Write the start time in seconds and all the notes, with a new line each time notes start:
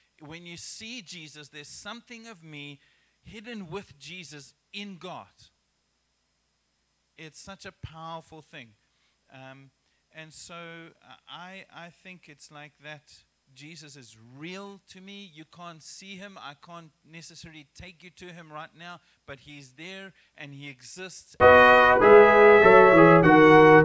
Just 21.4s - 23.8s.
21.40 B3 F#4 B4 D#5
22.01 G#3 G#4 E5
22.62 F#3 A4 C#5
22.92 E3 G#4
23.22 D#3 F#4 A#4 F#5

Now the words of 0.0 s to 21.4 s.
when you see Jesus, there's something of me hidden with Jesus in God. It's such a powerful thing. Um, and so uh, I, I think it's like that Jesus is real to me. You can't see him. I can't necessarily take you to him right now, but he's there and he exists.